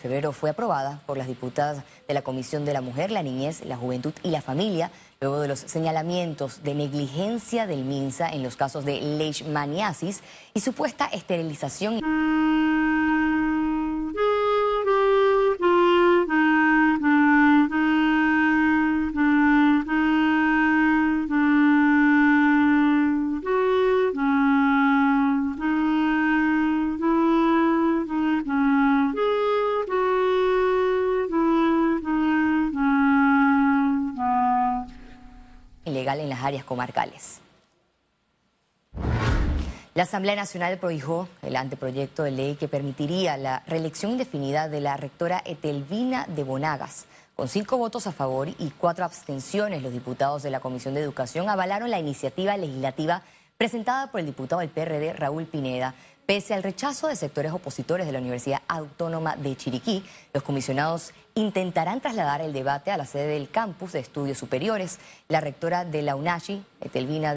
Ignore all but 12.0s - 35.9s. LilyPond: \new Staff \with { instrumentName = "clarinet" } { \time 4/4 \tempo 4 = 84 dis'2. gis'4 | g'4 f'4 dis'4 d'4 | dis'2 d'4 dis'4~ | dis'4 d'2. |
fis'4 cis'2 dis'4~ | dis'4 e'4. dis'8 cis'4 | gis'4 fis'2 e'4 | dis'4 cis'2 b4 | }